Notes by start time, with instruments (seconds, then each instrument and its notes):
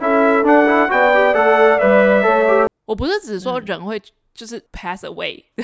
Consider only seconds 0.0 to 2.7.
0.00 bassoon C#4, trombone E4, horn A4, trumpet E5
0.43 trombone D4, bassoon D4, trumpet F#5
0.66 trombone E4
0.89 bassoon B3, trombone F#4, horn D5, trumpet G5
1.14 trombone G4
1.33 bassoon A3, trombone A4, trumpet F#5
1.78 bassoon G3, trombone B4, trumpet E5
2.22 bassoon A3, trombone A4, horn C#5
2.48 trombone G4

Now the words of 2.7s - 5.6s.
我不是只说人会、嗯。就是 pass away